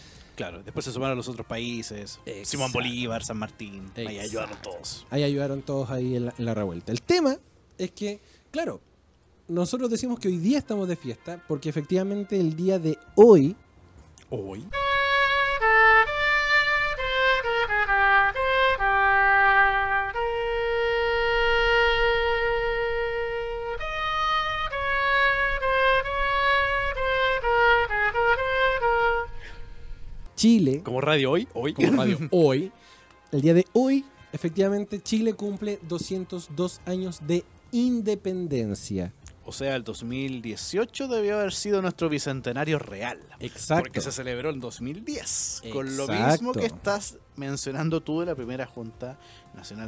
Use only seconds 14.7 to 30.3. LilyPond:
\new Staff \with { instrumentName = "oboe" } { \time 4/4 \tempo 4 = 132 cis''2 a'4 d''4~ | d''4 c''4 ais'8 gis'8 g'4 | c''4 g'2. | ais'1~ |
ais'1 | dis''2 cis''2 | c''4 cis''2 c''4 | ais'4 gis'8 ais'8 c''4 ais'4 | }